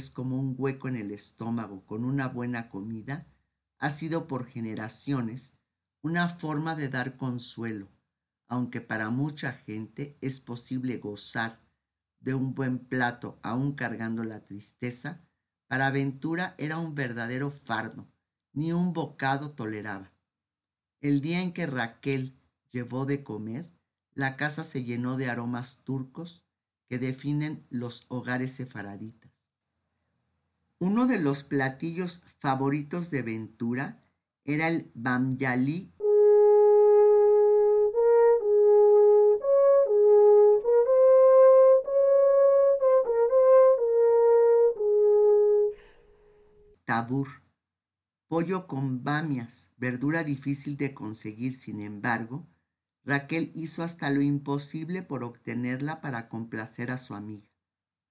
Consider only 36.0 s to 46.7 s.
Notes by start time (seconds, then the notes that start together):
36.00 G#4
37.93 A#4
38.40 G#4
39.40 C#5
39.86 G#4
40.64 A#4
40.86 C5
41.84 C#5
42.80 C5
43.05 A#4
43.29 C5
43.77 A#4
44.76 G#4